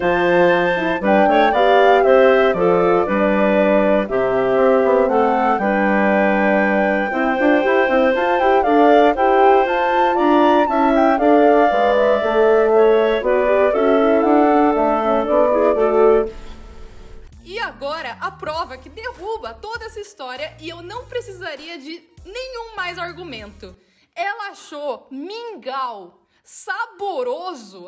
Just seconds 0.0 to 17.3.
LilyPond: <<
  \new Staff \with { instrumentName = "flute" } { \time 4/4 \tempo 4 = 118 a''2 g''4 f''4 | e''4 d''2. | e''2 fis''4 g''4~ | g''1 |
a''8 g''8 f''4 g''4 a''4 | ais''4 a''8 g''8 f''4. e''8~ | e''2 d''4 e''4 | fis''4 e''4 d''2 | }
  \new Staff \with { instrumentName = "clarinet" } { \time 4/4 c''2 b'8 cis''8 d''4 | c''4 a'4 b'2 | g'2 a'4 b'4~ | b'2 c''2~ |
c''4 d''4 c''2 | d''4 e''4 d''2~ | d''4 cis''4 b'4 a'4~ | a'2~ a'8 gis'8 a'4 | }
  \new Staff \with { instrumentName = "horn" } { \time 4/4 f'4. e'8 d'4 g'4~ | g'4 f'4 d'2 | c'2. d'4~ | d'2 e'8 f'8 g'8 e'8 |
f'8 g'8 a'4 g'4 f'4~ | f'4 e'4 a'4 b'4 | a'2 fis'8 g'8 fis'8 e'8~ | e'8 d'4 cis'8 d'8 e'8 fis'4 | }
  \new Staff \with { instrumentName = "bassoon" } { \time 4/4 f2 g8 a8 b4 | c'4 f4 g2 | c4 c'8 b8 a4 g4~ | g2 c'8 d'8 e'8 c'8 |
f'8 e'8 d'4 e'4 f'4 | d'4 cis'4 d'4 gis4 | a2 b4 cis'4 | d'4 a4 b4 a4 | }
>>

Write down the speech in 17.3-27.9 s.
E agora a prova que derruba toda essa história e eu não precisaria de nenhum mais argumento. Ela achou mingau saboroso.